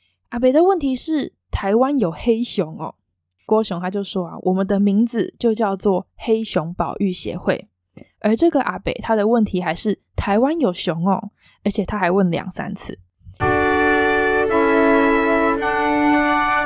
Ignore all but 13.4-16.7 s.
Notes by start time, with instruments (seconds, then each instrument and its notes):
13.40 double bass D4, saxophone F#4, viola A4, trumpet D5
14.48 double bass C#4, saxophone E4, trumpet E5
15.57 double bass D4, saxophone D4, trumpet F#5
16.13 viola D5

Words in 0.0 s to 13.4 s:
阿伯的问题是。台湾有黑熊哦，郭雄他就说啊，我们的名字就叫做黑熊保育协会。而这个阿北他的问题还是台湾有熊哦，而且他还问两三次，